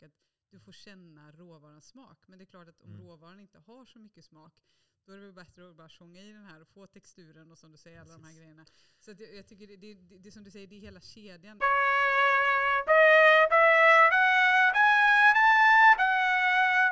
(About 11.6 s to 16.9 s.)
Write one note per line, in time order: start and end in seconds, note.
11.60 12.85 C#5
12.87 13.49 D#5
13.50 14.10 E5
14.10 14.73 F#5
14.73 15.34 G#5
15.34 15.97 A5
15.98 16.92 F#5